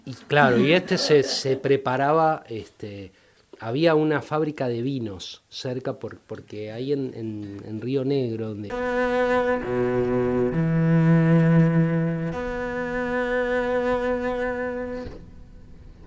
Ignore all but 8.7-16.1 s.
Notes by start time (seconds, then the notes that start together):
8.70 B3
9.63 B2
10.52 E3
12.32 B3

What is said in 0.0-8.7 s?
y claro, y este se, se preparaba, este, había una fábrica de vinos cerca, por, porque ahí en, en- en Río Negro, donde